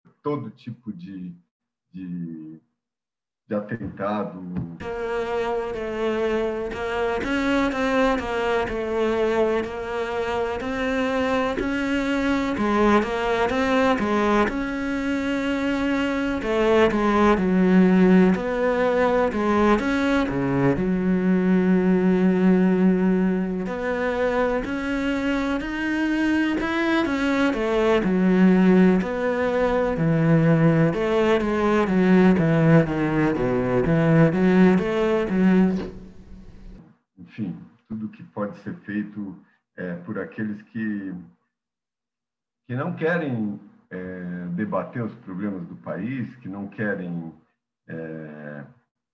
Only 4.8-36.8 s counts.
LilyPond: \new Staff \with { instrumentName = "cello" } { \time 4/4 \tempo 4 = 62 ais4 a4 ais8 cis'8 c'8 ais8 | a4 ais4 c'4 cis'4 | gis8 ais8 c'8 gis8 cis'2 | a8 gis8 fis4 b4 gis8 cis'8 |
cis8 fis2. b8~ | b8 cis'4 dis'4 e'8 cis'8 a8 | fis4 b4 e4 a8 gis8 | fis8 e8 dis8 b,8 e8 fis8 a8 fis8 | }